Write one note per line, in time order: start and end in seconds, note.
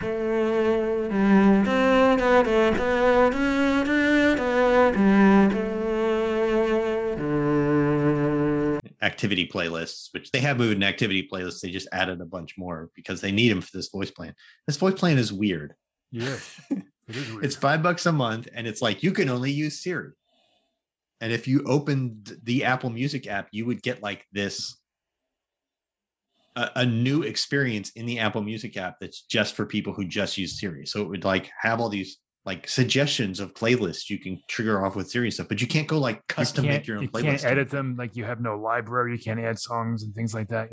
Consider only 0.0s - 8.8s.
0.01 1.10 A3
1.10 1.65 G3
1.65 2.19 C4
2.19 2.45 B3
2.45 2.72 A3
2.77 3.32 B3
3.32 3.85 C#4
3.85 4.37 D4
4.37 4.92 B3
4.95 5.50 G3
5.52 7.17 A3
7.17 8.80 D3